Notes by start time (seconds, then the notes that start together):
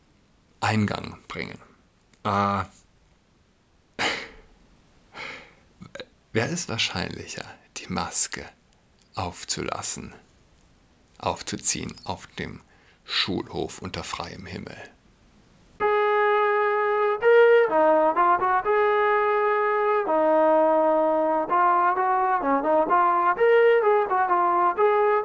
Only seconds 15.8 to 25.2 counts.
15.80 G#4
17.21 A#4
17.69 D#4
18.15 F4
18.40 F#4
18.65 G#4
20.06 D#4
21.49 F4
21.96 F#4
22.41 C#4
22.63 D#4
22.89 F4
23.36 A#4
23.82 G#4
24.09 F#4
24.28 F4
24.77 G#4